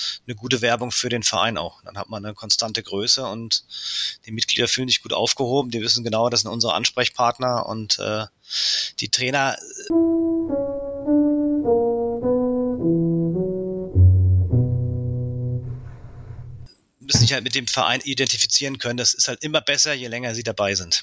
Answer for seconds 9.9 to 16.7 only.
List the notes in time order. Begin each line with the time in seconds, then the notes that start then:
9.90 E4
10.48 C#4
11.05 D4
11.64 A#3
12.21 B3
12.81 E3
13.33 F#3
13.93 F#2
14.51 B2